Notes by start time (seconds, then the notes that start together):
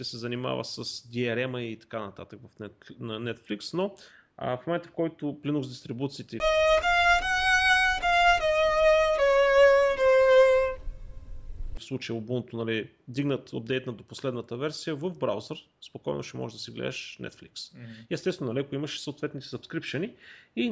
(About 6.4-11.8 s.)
6.40 D#5
6.82 F5
7.21 F#5
8.01 F5
8.40 D#5
9.18 C#5
9.97 C5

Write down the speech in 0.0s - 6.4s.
се занимава с DRM и така нататък в Netflix, но а в момента, в който Linux дистрибуциите,